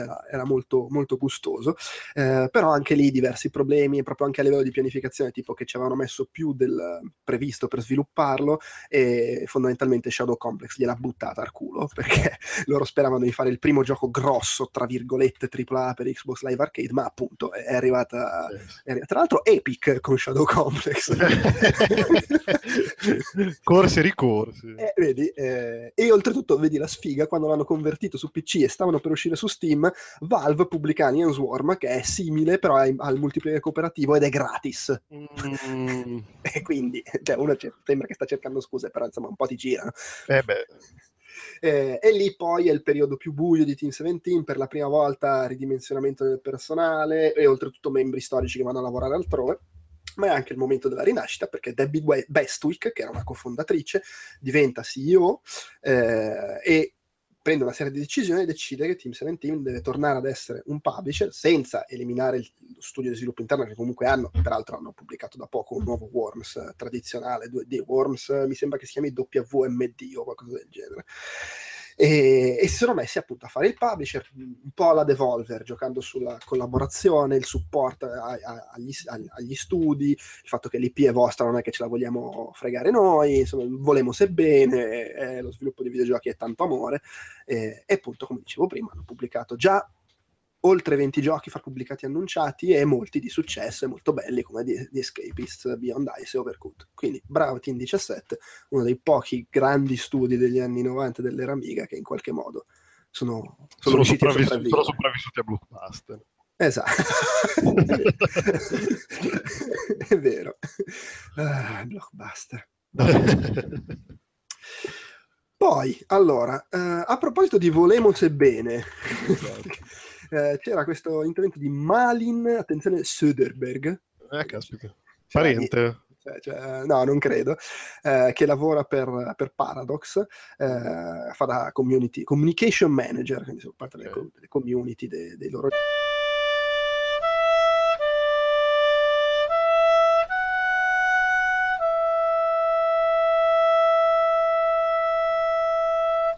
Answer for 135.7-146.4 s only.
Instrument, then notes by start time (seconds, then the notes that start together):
clarinet
135.71 D5
137.21 E5
137.98 D5
139.48 E5
140.28 F#5
141.78 E5